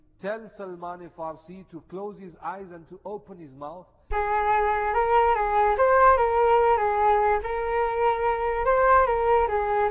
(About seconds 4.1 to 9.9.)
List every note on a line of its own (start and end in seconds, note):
4.11 4.94 G#4
4.94 5.34 A#4
5.34 5.76 G#4
5.77 6.17 C5
6.17 6.77 A#4
6.77 7.39 G#4
7.43 8.65 A#4
8.65 9.06 C5
9.06 9.47 A#4
9.48 9.89 G#4